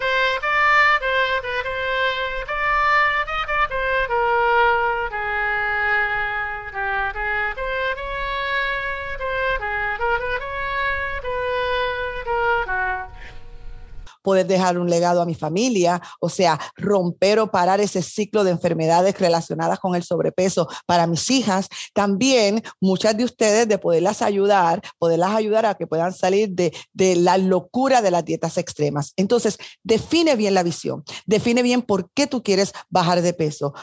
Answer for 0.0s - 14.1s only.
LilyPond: \new Staff \with { instrumentName = "oboe" } { \time 4/4 \tempo 4 = 147 c''4 d''4. c''4 b'8 | c''2 d''2 | dis''8 d''8 c''4 ais'2~ | ais'8 gis'2.~ gis'8~ |
gis'8 g'4 gis'4 c''4 cis''8~ | cis''2~ cis''8 c''4 gis'8~ | gis'8 ais'8 b'8 cis''2 b'8~ | b'2 ais'4 fis'4 | }